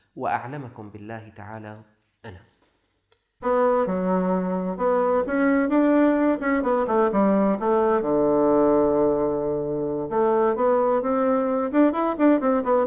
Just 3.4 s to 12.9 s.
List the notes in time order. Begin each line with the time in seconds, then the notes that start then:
3.42 B3
3.86 F#3
4.77 B3
5.26 C#4
5.69 D4
6.40 C#4
6.63 B3
6.87 A3
7.12 G3
7.59 A3
8.01 D3
10.09 A3
10.55 B3
11.02 C4
11.71 D4
11.92 E4
12.18 D4
12.40 C4
12.63 B3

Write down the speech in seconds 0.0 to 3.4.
وأعلمكم بالله تعالى أنا.